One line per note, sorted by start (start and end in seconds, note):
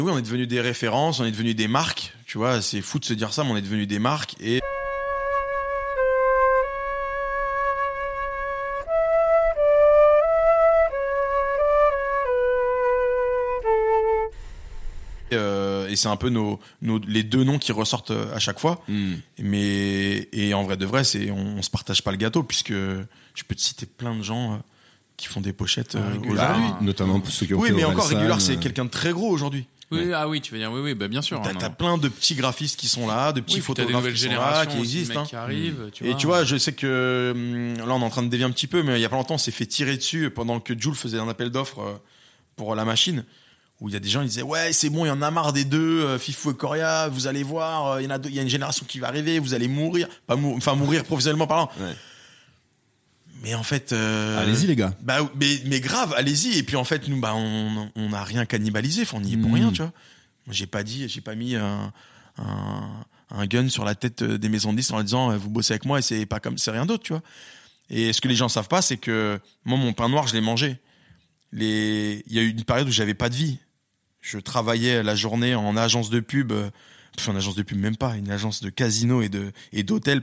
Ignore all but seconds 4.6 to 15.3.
4.60 5.96 C#5
5.96 6.62 C5
6.62 8.84 C#5
8.86 9.54 E5
9.55 10.21 D5
10.21 10.89 E5
10.90 11.57 C#5
11.57 11.90 D5
11.90 12.25 C#5
12.25 13.61 B4
13.63 14.31 A4